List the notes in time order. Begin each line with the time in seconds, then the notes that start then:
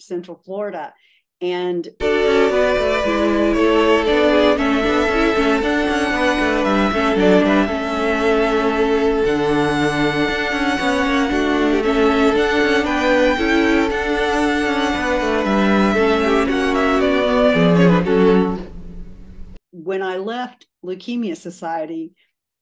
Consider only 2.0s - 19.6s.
2.00 D4 F#4 A4 D5
2.25 C#4
2.50 B3 B4
2.77 A3
3.04 G#3 E4
3.53 A3 A4 C#5
4.06 B3 D4 D5
4.30 G#4
4.56 A3 C#4 A4 E5
4.82 B3 D4
5.08 C#4 E4
5.35 A3 C#4
5.61 D4 F#5
5.88 C#4
6.11 B3 B4
6.39 A3
6.64 G3 E5
6.91 A3 C#4 A4
7.15 F#3 D4 D5
7.42 G3 B4 E5
7.66 A3 C#4 A4
9.24 D3 D4 F#5
10.28 D4
10.52 C#4
10.76 B3 C#4 C#5
11.05 A#3
11.29 A3 D4 F#4
11.70 G4
11.82 C#4 A4 E5
12.34 D4 F#5
12.62 C#4
12.85 B3 B4 G5
13.37 C#4 E4 A4
13.90 D4 F#5
14.66 C#4
14.93 B3 B4
15.20 A3
15.44 G3 E5
15.94 A3 C#4 A4
16.24 G4
16.48 A#3 F#4 F#5
16.74 E5
16.99 B3 D5
17.23 B3
17.53 F3 G#4
17.75 C#4 C#5
17.89 D4 B4
18.04 F#3 C#4 F#4 A4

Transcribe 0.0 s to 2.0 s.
Central Florida. And